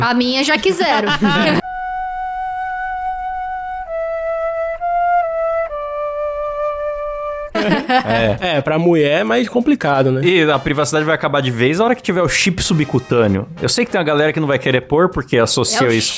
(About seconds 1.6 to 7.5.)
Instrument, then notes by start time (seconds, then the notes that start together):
flute
1.60 F#5
3.86 E5
4.79 F5
5.22 E5
5.68 D5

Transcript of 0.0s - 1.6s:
A minha já quiseram.